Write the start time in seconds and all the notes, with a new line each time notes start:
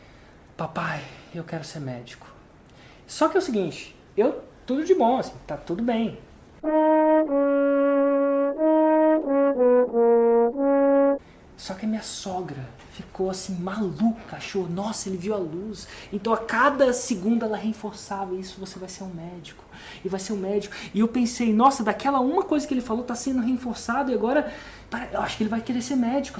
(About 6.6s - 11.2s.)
6.63 D#4
7.26 C#4
8.56 D#4
9.24 C#4
9.54 B3
9.88 A#3
10.52 C#4